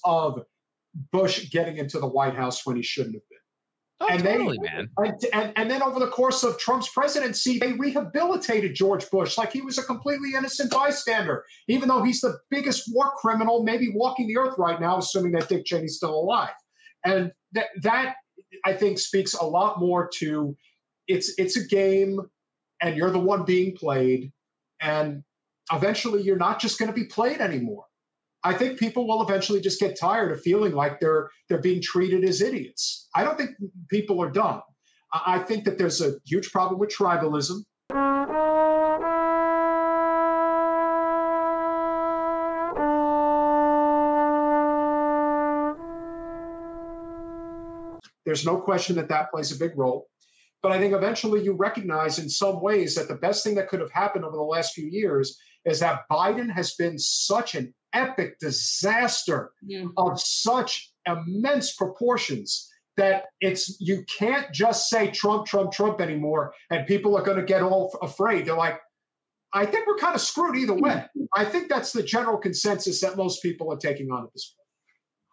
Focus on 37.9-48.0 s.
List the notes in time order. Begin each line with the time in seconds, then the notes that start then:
37.90 C#4
38.28 D#4
39.00 E4
42.76 D4
45.75 E4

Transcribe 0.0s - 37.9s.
of Bush getting into the White House when he shouldn't have. Oh, and totally, they, man. And, and, and then over the course of Trump's presidency, they rehabilitated George Bush like he was a completely innocent bystander, even though he's the biggest war criminal, maybe walking the earth right now, assuming that Dick Cheney's still alive. And that, that I think speaks a lot more to it's it's a game, and you're the one being played, and eventually you're not just going to be played anymore. I think people will eventually just get tired of feeling like they're they're being treated as idiots. I don't think people are dumb. I think that there's a huge problem with tribalism.